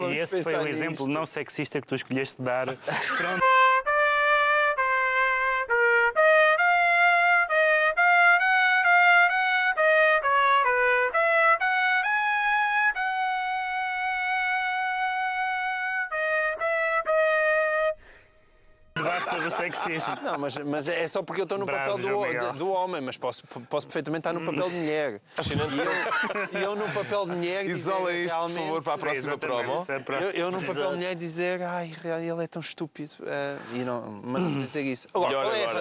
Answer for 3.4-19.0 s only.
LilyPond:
\new Staff \with { instrumentName = "trumpet" } { \time 4/4 \tempo 4 = 132 c''4 d''2 c''4~ | c''4 ais'4 dis''4 f''4~ | f''4 dis''4 f''4 fis''4 | f''4 fis''4 dis''4 cis''4 |
b'4 e''4 fis''4 gis''4~ | gis''4 fis''2.~ | fis''1 | dis''4 e''4 dis''2 | }